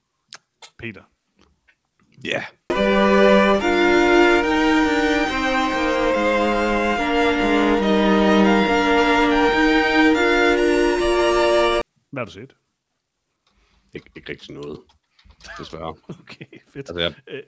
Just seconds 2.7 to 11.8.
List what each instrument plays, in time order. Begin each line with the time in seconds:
2.70 cello G3, viola G4, violin B4 D5
3.59 cello D4, viola F4, violin A#4 F5
4.43 cello D#4, viola D#4, violin G5
4.84 cello D4
5.29 cello C4, violin C5
5.72 cello A#3
6.13 cello G#3, violin F5
6.97 cello A#3, viola D4, violin A#4
7.41 cello G#3
7.78 cello G3, viola D#4, violin D#5
8.44 violin F5
8.67 cello A#3, viola D4
9.30 violin G5
9.51 viola D#4, cello D#4
10.13 cello D4, viola F4, violin F5
10.56 violin A#5
10.99 cello A#3, violin D5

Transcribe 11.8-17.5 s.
Hvad har du set? ikke, ikke rigtig noget. Desværre. Okay, fedt. Altså, jeg, Øh.